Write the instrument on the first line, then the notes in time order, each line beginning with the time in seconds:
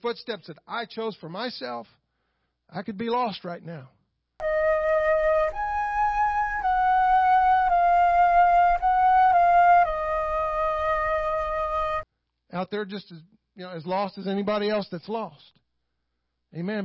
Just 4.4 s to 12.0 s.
flute
4.40 D#5
5.52 G#5
6.62 F#5
7.69 F5
8.80 F#5
9.32 F5
9.84 D#5